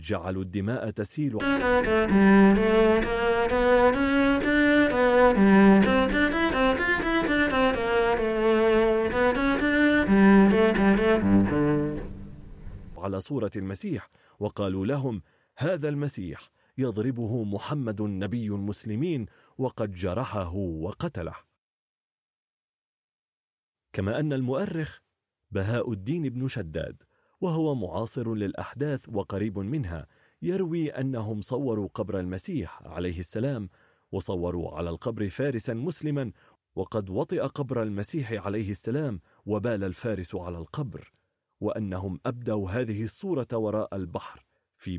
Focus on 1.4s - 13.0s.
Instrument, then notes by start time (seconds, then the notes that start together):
cello
1.40 C#4
1.60 B3
1.85 A3
2.10 G3
2.55 A3
3.03 A#3
3.50 B3
3.93 C#4
4.43 D4
4.90 B3
5.35 G3
5.85 C4
6.12 D4
6.32 E4
6.53 C4
6.78 F4
7.02 E4
7.27 D4
7.50 C4
7.74 A#3
8.17 A3
9.12 B3
9.35 C#4
9.59 D4
10.07 G3
10.50 A3
10.77 G3
10.97 A3
11.22 G2
11.49 D3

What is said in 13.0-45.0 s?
على صورة المسيح وقالوا لهم هذا المسيح يضربه محمد نبي المسلمين وقد جرحه وقتله. كما أن المؤرخ بهاء الدين بن شداد وهو معاصر للأحداث وقريب منها يروي أنهم صوروا قبر المسيح عليه السلام وصوروا على القبر فارسا مسلما وقد وطئ قبر المسيح عليه السلام وبال الفارس على القبر وأنهم أبدوا هذه الصورة وراء البحر في